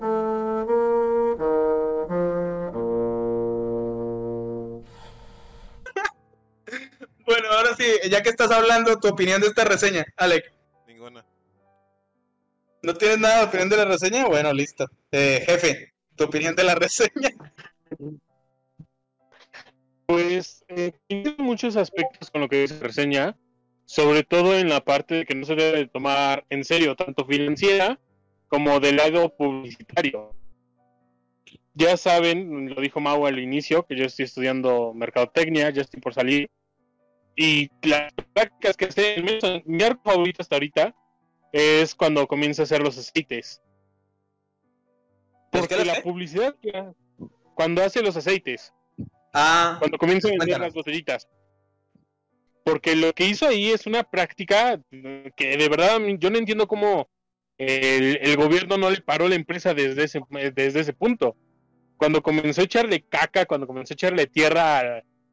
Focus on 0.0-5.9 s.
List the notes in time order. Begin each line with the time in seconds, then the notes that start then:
0.00 A3
0.66 A#3
1.38 D#3
2.08 F3
2.71 A#2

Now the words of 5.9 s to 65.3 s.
Bueno, ahora sí, ya que estás hablando, tu opinión de esta reseña, Alec. Ninguna. ¿No tienes nada de opinión de la reseña? Bueno, listo. Eh, jefe, tu opinión de la reseña. Pues eh, tiene muchos aspectos con lo que dice reseña, sobre todo en la parte de que no se debe de tomar en serio, tanto financiera como del lado publicitario. Ya saben, lo dijo Mau al inicio, que yo estoy estudiando mercadotecnia, ya estoy por salir. Y las prácticas que sé, mi arco favorito hasta ahorita es cuando comienza a hacer los aceites. ¿Por qué Porque la publicidad cuando hace los aceites, Ah, cuando comienza a vender las botellitas. Porque lo que hizo ahí es una práctica que de verdad yo no entiendo cómo el, el gobierno no le paró la empresa desde ese, desde ese punto. Cuando comenzó a echarle caca, cuando comenzó a echarle tierra a,